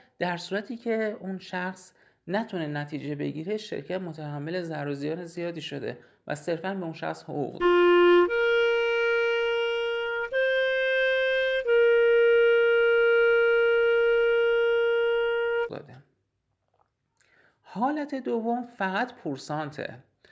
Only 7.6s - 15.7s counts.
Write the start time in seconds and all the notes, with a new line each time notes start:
7.60 F4
8.27 A#4
10.32 C5
11.64 A#4